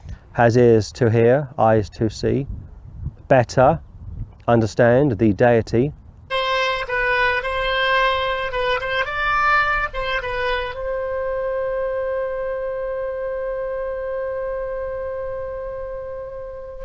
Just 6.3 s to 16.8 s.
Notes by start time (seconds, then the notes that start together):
6.30 C5
6.87 B4
7.42 C5
8.52 B4
8.80 C5
9.05 D5
9.93 C5
10.22 B4
10.74 C5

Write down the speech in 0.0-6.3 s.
has ears to hear, eyes to see, better understand the deity